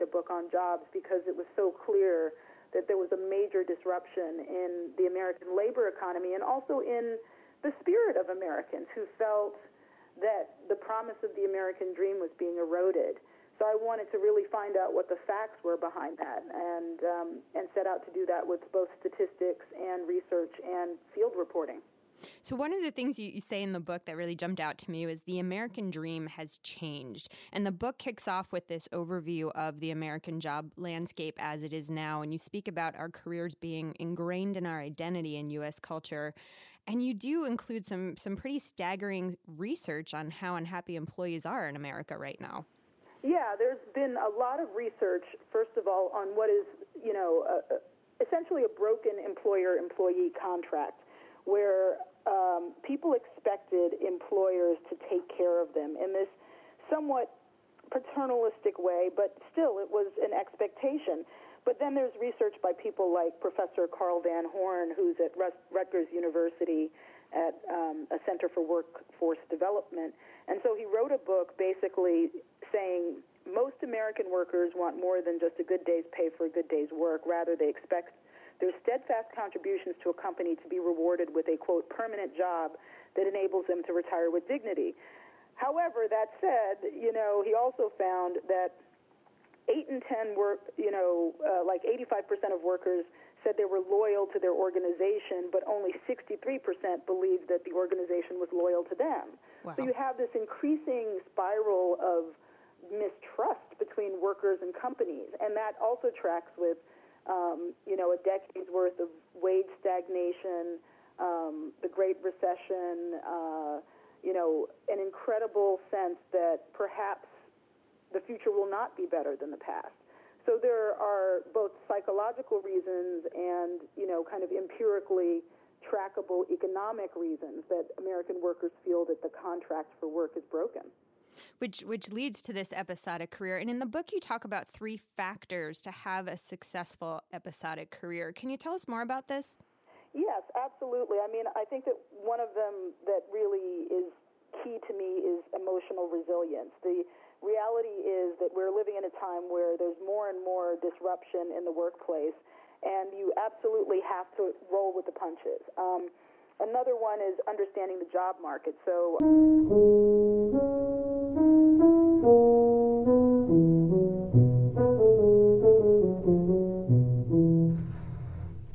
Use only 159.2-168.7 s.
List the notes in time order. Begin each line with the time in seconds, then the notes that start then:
159.20 D#4
159.69 G#3
160.52 C#4
161.35 D#4
161.79 E4
162.23 A#3
163.05 B3
163.48 E3
163.89 F#3
164.33 B2
164.76 B3
164.97 A3
165.17 G#3
165.62 A3
165.79 G#3
166.00 F#3
166.25 F3
166.46 F#3
166.88 B2
167.29 E3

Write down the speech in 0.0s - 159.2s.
a book on jobs because it was so clear that there was a major disruption in the American labor economy and also in the spirit of Americans who felt that the promise of the American dream was being eroded. So I wanted to really find out what the facts were behind that, and um, and set out to do that with both statistics and research and field reporting. So, one of the things you, you say in the book that really jumped out to me was the American dream has changed. And the book kicks off with this overview of the American job landscape as it is now. And you speak about our careers being ingrained in our identity in U.S. culture. And you do include some, some pretty staggering research on how unhappy employees are in America right now. Yeah, there's been a lot of research, first of all, on what is, you know, uh, essentially a broken employer employee contract where um, people expected employers to take care of them in this somewhat paternalistic way, but still it was an expectation. But then there's research by people like Professor Carl Van Horn, who's at Rutgers University at um, a Center for Workforce Development. And so he wrote a book basically saying most American workers want more than just a good day's pay for a good day's work. Rather, they expect their steadfast contributions to a company to be rewarded with a, quote, permanent job that enables them to retire with dignity. However, that said, you know, he also found that eight in ten work, you know, uh, like 85% of workers said they were loyal to their organization, but only 63% believed that the organization was loyal to them. Wow. So you have this increasing spiral of mistrust between workers and companies, and that also tracks with, um, you know, a decade's worth of wage stagnation, um, the Great Recession, uh, you know, an incredible sense that perhaps the future will not be better than the past. So there are both psychological reasons and, you know, kind of empirically trackable economic reasons that American workers feel that the contract for work is broken. Which, which leads to this episodic career. And in the book, you talk about three factors to have a successful episodic career. Can you tell us more about this? Yes, absolutely. I mean, I think that one of them that really is key to me is emotional resilience. The reality is that we're living in a time where there's more and more disruption in the workplace, and you absolutely have to roll with the punches. Um, another one is understanding the job market. So